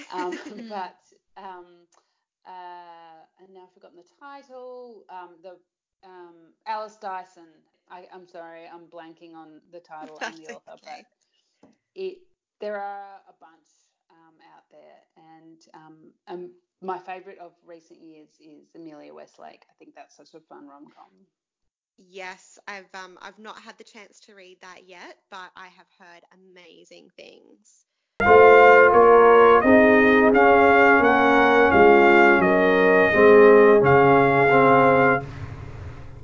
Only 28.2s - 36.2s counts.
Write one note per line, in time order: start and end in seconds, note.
28.20 29.63 F4
28.20 28.92 C5
28.20 28.90 F5
28.26 28.93 A3
28.92 29.63 A#3
28.92 29.62 A#4
28.92 29.61 C#5
29.61 30.32 C4
29.61 30.33 D#4
29.61 31.02 G#4
29.61 30.30 D#5
30.32 30.99 C#4
30.32 33.13 C#4
30.32 31.03 F5
30.99 31.69 A#3
30.99 31.71 A#4
30.99 31.71 F#5
31.71 32.38 G#3
31.71 32.41 F4
31.71 32.41 F5
32.38 33.08 F#3
32.38 33.11 A#4
32.38 33.81 D#5
33.11 33.82 G#3
33.11 33.79 C4
33.11 35.20 G#4
33.79 35.22 C#3
33.79 34.49 C#4
33.79 35.23 F5
34.50 35.20 C4